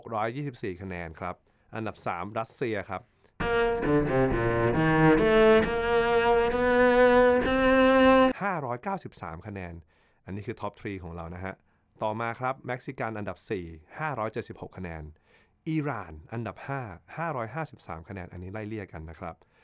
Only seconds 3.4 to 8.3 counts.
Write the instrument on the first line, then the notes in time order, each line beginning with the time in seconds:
cello
3.40 A#3
3.85 D3
4.09 C3
4.32 A#2
4.74 D#3
5.18 A3
5.64 A#3
6.51 B3
7.45 C4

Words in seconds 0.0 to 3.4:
624 คะแนนครับ อันดับ 3 รัสเซียครับ